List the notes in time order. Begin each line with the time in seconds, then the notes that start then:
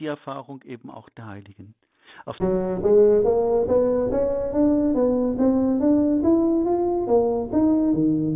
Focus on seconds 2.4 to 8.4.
2.40 F#3
2.83 G#3
3.24 A#3
3.68 B3
4.11 C#4
4.53 D4
4.94 B3
5.38 C4
5.80 D4
6.23 E4
6.65 F4
7.07 A#3
7.52 D#4
7.93 D#3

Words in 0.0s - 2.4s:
die Erfahrung eben auch der Heiligen. Auf